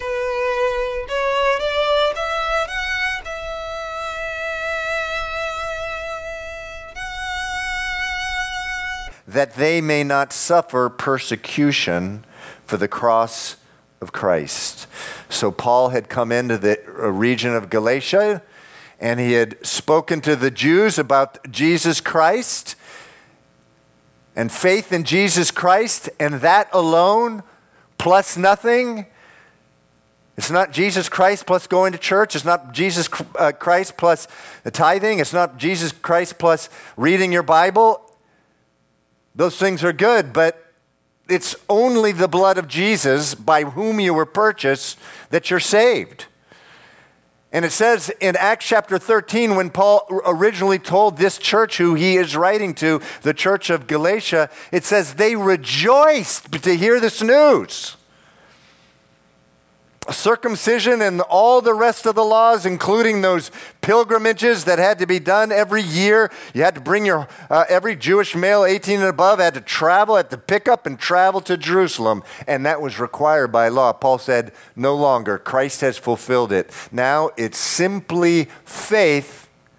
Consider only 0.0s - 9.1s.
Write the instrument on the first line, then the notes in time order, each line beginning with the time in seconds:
violin
0.00 B4
1.08 C#5
1.59 D5
2.15 E5
2.67 F#5
3.24 E5
6.94 F#5